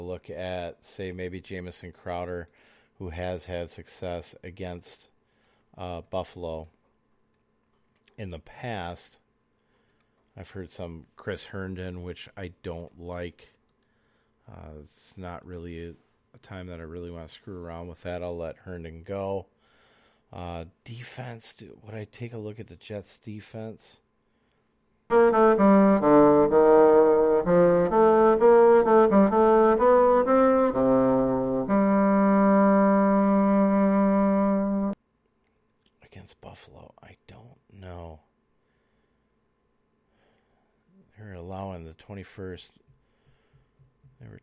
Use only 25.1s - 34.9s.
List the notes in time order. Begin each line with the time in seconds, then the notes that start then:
25.10 A#3
25.32 A3
25.57 G3
26.00 D3
26.50 D#3
27.45 F3
27.90 A3
28.39 A#3
28.84 A3
29.10 G3
29.30 A3
29.77 B3
30.25 C4
30.72 C3
31.67 G3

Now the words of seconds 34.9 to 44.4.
against Buffalo? I don't know. They're allowing the 21st they were